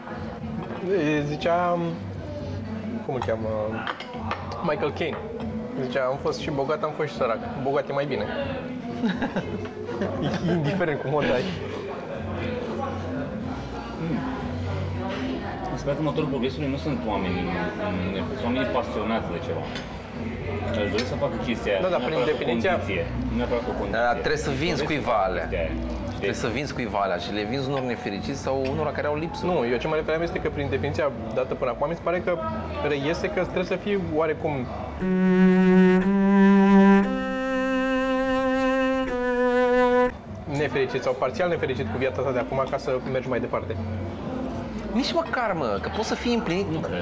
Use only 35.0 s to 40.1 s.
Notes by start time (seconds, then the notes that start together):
35.00 F#3
36.02 G3
37.04 C4
39.08 B3